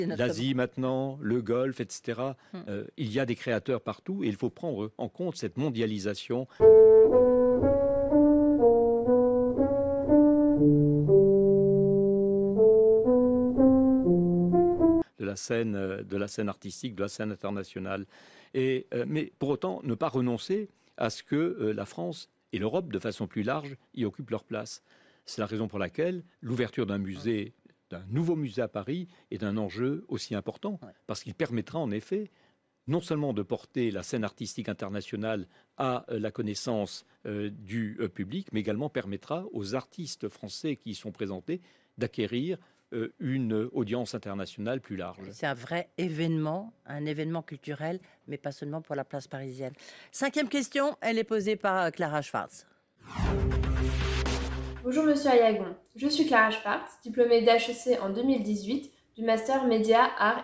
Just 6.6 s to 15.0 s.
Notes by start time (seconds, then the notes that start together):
6.60 A3
7.11 B3
7.61 C#4
8.10 D4
8.58 A#3
9.05 B3
9.57 C#4
10.08 D4
10.56 D3
11.07 G3
12.56 A3
13.04 B3
13.57 C4
14.04 F3
14.52 F4
14.79 E4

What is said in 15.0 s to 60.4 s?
de la scène, de la scène artistique, de la scène internationale. Et, mais pour autant, ne pas renoncer à ce que la France et l'Europe, de façon plus large, y occupent leur place. C'est la raison pour laquelle l'ouverture d'un musée, d'un nouveau musée à Paris, est un enjeu aussi important, parce qu'il permettra en effet non seulement de porter la scène artistique internationale à euh, la connaissance euh, du euh, public, mais également permettra aux artistes français qui y sont présentés d'acquérir une audience internationale plus large. C'est un vrai événement, un événement culturel, mais pas seulement pour la place parisienne. Cinquième question, elle est posée par Clara Schwartz. Bonjour Monsieur Ayagon, je suis Clara Schwartz, diplômée d'HEC en 2018 du Master Média, Arts